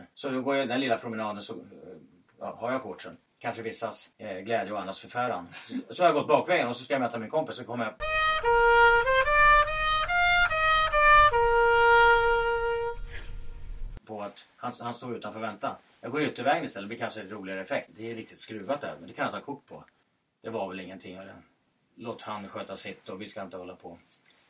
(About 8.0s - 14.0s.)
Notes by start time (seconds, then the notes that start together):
8.00 D#5
8.43 A#4
9.04 C5
9.24 D5
9.66 D#5
10.07 F5
10.49 D#5
10.91 D5
11.32 A#4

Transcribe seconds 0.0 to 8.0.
Så då går jag den lilla promenaden så ja, har jag shortsen. Kanske vissas eh, glädje och andras förfäran. Så har jag gått bakvägen och så ska jag möta min kompis så kommer jag